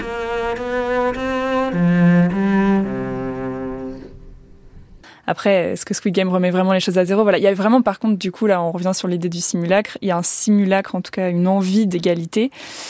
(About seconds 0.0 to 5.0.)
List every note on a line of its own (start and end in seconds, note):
0.00 0.57 A#3
0.57 1.14 B3
1.15 1.72 C4
1.72 2.30 F3
2.32 2.84 G3
2.84 3.99 C3